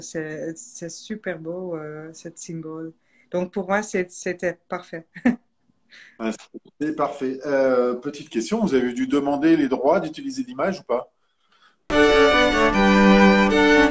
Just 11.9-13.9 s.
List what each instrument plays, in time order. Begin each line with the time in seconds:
11.90 cello D4, viola A4, violin D5 F#5
12.13 cello C#4
12.31 cello B3, viola D4
12.52 cello A3, violin C#5
12.73 cello G3, violin B4 G5
13.49 cello D4, violin A4 F#5
13.73 viola C#4